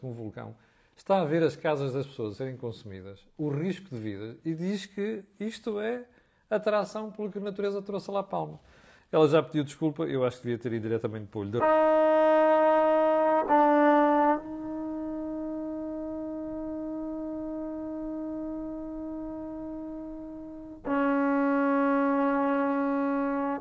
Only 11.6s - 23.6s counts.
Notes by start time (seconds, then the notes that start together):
11.60 D#4
13.48 D4
14.37 D#4
20.86 C#4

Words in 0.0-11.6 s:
com um vulcão, está a ver as casas das pessoas serem consumidas, o risco de vida, e diz que isto é atração pelo que a natureza trouxe lá a palma. Ela já pediu desculpa, eu acho que devia ter ido diretamente para o olho da